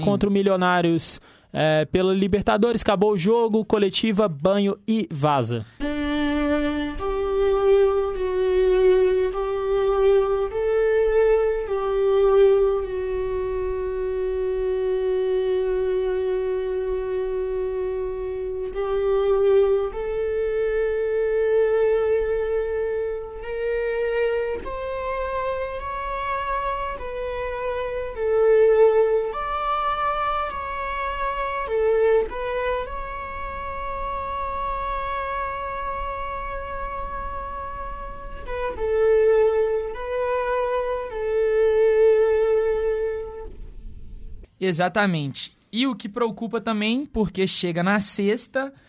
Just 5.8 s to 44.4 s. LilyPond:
\new Staff \with { instrumentName = "viola" } { \time 4/4 \tempo 4 = 51 d'4 g'4 fis'4 g'4 | a'4 g'4 fis'2~ | fis'2. g'4 | a'2. ais'4 |
c''4 cis''4 b'4 a'4 | d''4 cis''4 a'8 b'8 cis''4~ | cis''2.~ cis''8. b'16 | a'4 b'4 a'2 | }